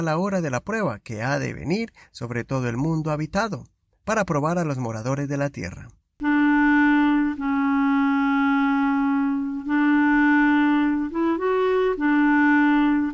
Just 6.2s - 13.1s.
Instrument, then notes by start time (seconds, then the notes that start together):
clarinet
6.20 D4
7.36 C#4
9.66 D4
11.10 E4
11.37 F#4
11.97 D4